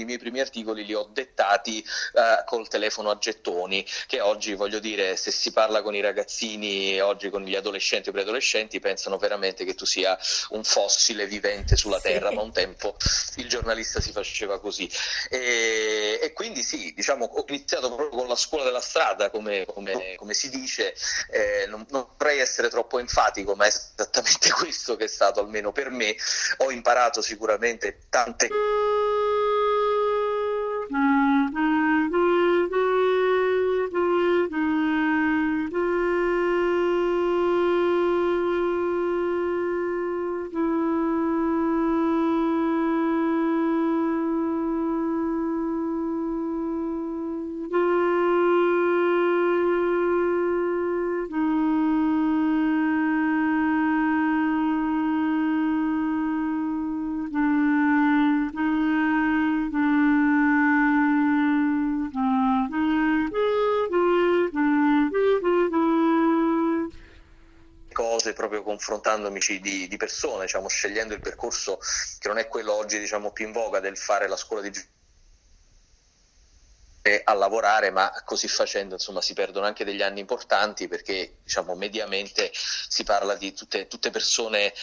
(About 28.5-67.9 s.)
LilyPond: \new Staff \with { instrumentName = "clarinet" } { \time 4/4 \tempo 4 = 50 gis'2 cis'8 dis'8 f'8 fis'8~ | fis'8 f'8 dis'4 f'2~ | f'2 e'2~ | e'1 |
f'2. dis'4~ | dis'1 | d'4 dis'4 d'2 | c'8 dis'8 gis'8 f'8 d'8 g'16 f'16 e'4 | }